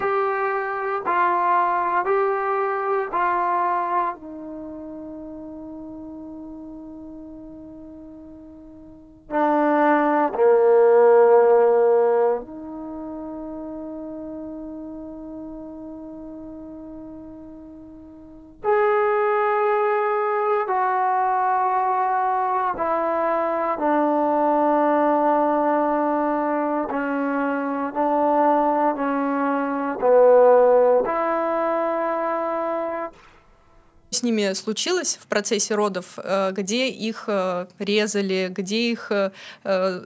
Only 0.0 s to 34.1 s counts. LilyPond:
\new Staff \with { instrumentName = "trombone" } { \time 4/4 \tempo 4 = 58 g'4 f'4 g'4 f'4 | dis'1~ | dis'4 d'4 ais2 | dis'1~ |
dis'2 gis'2 | fis'2 e'4 d'4~ | d'2 cis'4 d'4 | cis'4 b4 e'2 | }